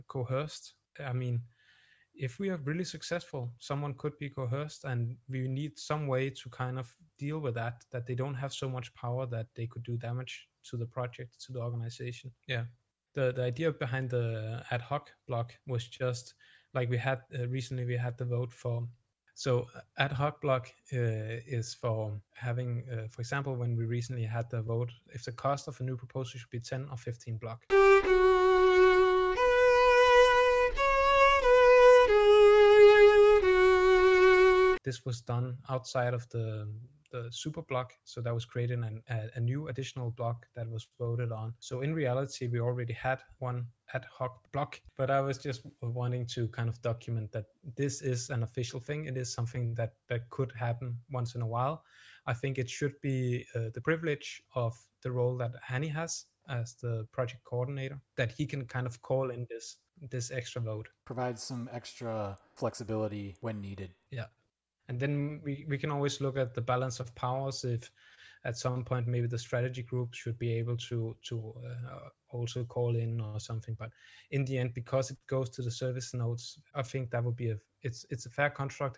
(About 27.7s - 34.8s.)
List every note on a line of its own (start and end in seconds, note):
27.70 28.04 G4
28.06 29.35 F#4
29.35 30.70 B4
30.76 31.41 C#5
31.41 32.07 B4
32.07 33.42 G#4
33.42 34.76 F#4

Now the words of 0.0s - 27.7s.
coerced i mean if we are really successful someone could be coerced and we need some way to kind of deal with that that they don't have so much power that they could do damage to the project to the organization. Yeah. The the idea behind the ad hoc block was just like we had uh, recently we had the vote for so uh, ad hoc block uh, is for having uh, for example when we recently had the vote if the cost of a new proposal should be 10 or 15 block.